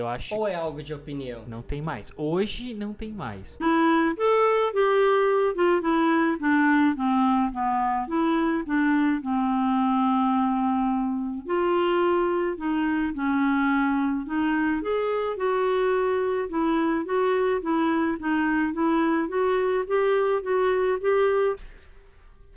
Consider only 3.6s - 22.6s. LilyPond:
\new Staff \with { instrumentName = "clarinet" } { \time 4/4 \tempo 4 = 107 e'4 a'4 g'4. f'8 | e'4 d'4 c'4 b4 | e'4 d'4 c'2~ | c'2 f'2 |
dis'4 cis'2 dis'4 | gis'4 fis'2 e'4 | fis'4 e'4 dis'4 e'4 | fis'4 g'4 fis'4 g'4 | }